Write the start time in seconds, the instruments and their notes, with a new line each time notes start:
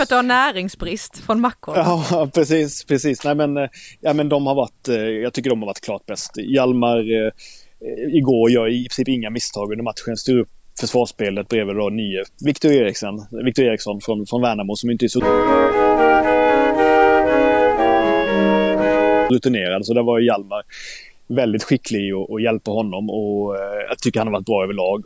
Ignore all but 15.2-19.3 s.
15.20 double bass G#3, horn B3, flute D#4, clarinet G#4
15.44 double bass A#3, horn C#4
15.70 double bass B3, horn D#4, flute G#4
15.96 double bass A#3, flute G4, clarinet A#4
16.22 double bass B3, flute G#4, clarinet B4
16.48 double bass C#4
16.74 double bass D#4, flute G4, clarinet A#4
17.22 double bass C#4, flute G#4, clarinet B4
17.51 double bass B3
17.74 double bass A#3, horn E4, flute G4, clarinet C#5
17.99 double bass G#3, flute G#4
18.26 double bass G3, horn D#4, flute A#4
18.77 double bass G#3, flute G#4, clarinet B4